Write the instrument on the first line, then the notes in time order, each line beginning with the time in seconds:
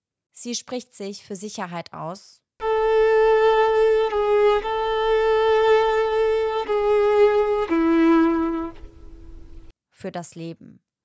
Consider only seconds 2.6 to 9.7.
violin
2.60 A4
4.11 G#4
4.62 A4
6.66 G#4
7.69 E4